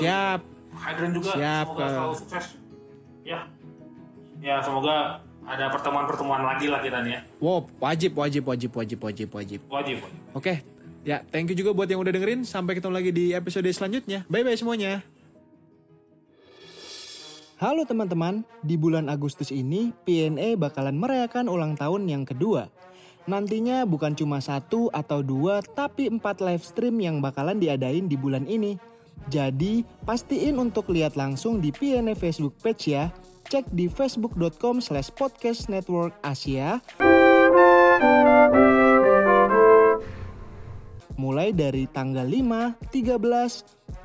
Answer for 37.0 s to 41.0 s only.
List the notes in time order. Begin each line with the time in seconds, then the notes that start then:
37.00 E4 G4 C5 G5
37.52 F4 A5
38.00 B3 D4 D5 G5
38.25 F5
38.52 C4 G4 E5
38.75 C5
39.01 G3 D5
39.25 F4 B4
39.49 A3 E4 A4 C5